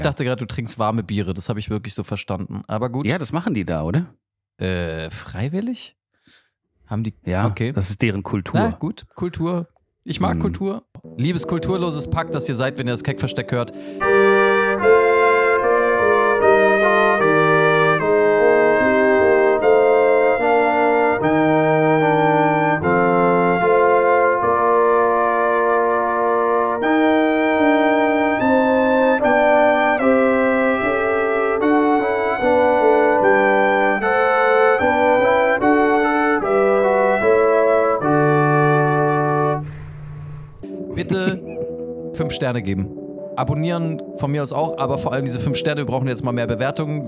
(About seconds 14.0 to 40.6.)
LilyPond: <<
  \new Staff \with { instrumentName = "trumpet" } { \time 4/4 \tempo 4 = 75 d''4 f''4 d''4 dis''4 | d''4 c''2 f''4~ | f''4 g''2 f''4~ | f''4 d''2. |
g''2 a''4 g''4 | e''2 fis''2 | g''4 fis''4 g''4 fis''4 | e''2 d''2 | }
  \new Staff \with { instrumentName = "horn" } { \time 4/4 ais'4 c''4. ais'4 a'8 | ais'4 gis'4 g'4 c''4 | ais'2. a'4 | c''4 ais'2.~ |
ais'2 c''4 d''4 | c''4 a'2 b'4~ | b'4 c''4 b'4 a'4 | b'4 cis''4 a'2 | }
  \new Staff \with { instrumentName = "trombone" } { \time 4/4 g'4 f'2 dis'8 f'8 | g'4 dis'2. | d'4 dis'4 d'4 c'4 | f'1 |
dis'2. d'4 | g'2 fis'8 e'8 d'4~ | d'4 a'4 d'8 e'8 fis'8 a'8 | g'8 fis'8 e'4 fis'2 | }
  \new Staff \with { instrumentName = "tuba" } { \time 4/4 g4 a4 ais8 gis8 g4 | dis4 gis8 ais8 c'8 ais8 a4 | ais4 dis2 f4 | a4 ais2. |
dis'4 d'4 c'4 b4 | c'4 cis'4 d'8 cis'8 b8 a8 | g4 a4 b8 cis'8 d'4 | g4 a4 d2 | }
>>